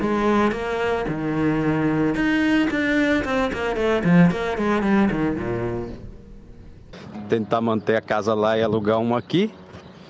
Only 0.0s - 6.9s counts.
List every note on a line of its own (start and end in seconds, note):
0.00 0.51 G#3
0.51 1.05 A#3
1.08 2.14 D#3
2.14 2.68 D#4
2.70 3.24 D4
3.24 3.51 C4
3.53 3.76 A#3
3.76 4.03 A3
4.04 4.31 F3
4.31 4.57 A#3
4.57 4.82 G#3
4.82 5.09 G3
5.10 5.35 D#3
5.35 5.89 A#2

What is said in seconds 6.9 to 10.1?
tentar manter a casa lá e alugar uma aqui.